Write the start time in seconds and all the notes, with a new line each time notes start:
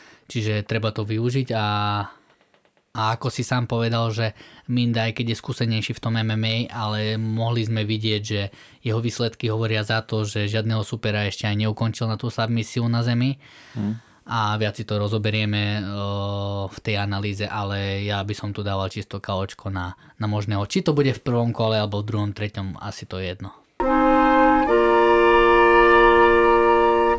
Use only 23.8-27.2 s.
23.80 C4 D#4 C5 G#5
24.66 A#3 F4 D5 A#5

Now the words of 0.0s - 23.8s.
čiže treba to využiť a a ako si sám povedal, že Minda, aj keď je skúsenejší v tom MMA, ale mohli sme vidieť, že jeho výsledky hovoria za to, že žiadneho supera ešte aj neukončil na tú submisiu na zemi. Hmm a viac si to rozoberieme v tej analýze, ale ja by som tu dával čisto kaočko na, na možného. Či to bude v prvom kole alebo v druhom, treťom, asi to je jedno.